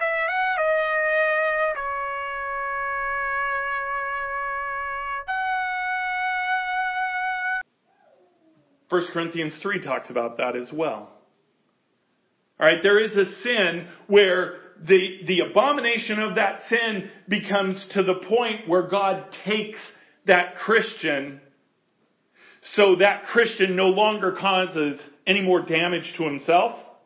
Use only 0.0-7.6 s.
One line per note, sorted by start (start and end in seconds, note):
0.00 0.28 E5
0.28 0.57 F#5
0.57 1.74 D#5
1.75 5.27 C#5
5.27 7.61 F#5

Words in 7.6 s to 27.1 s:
1 Corinthians 3 talks about that as well. Alright, there is a sin where the, the abomination of that sin becomes to the point where God takes that Christian so that Christian no longer causes any more damage to himself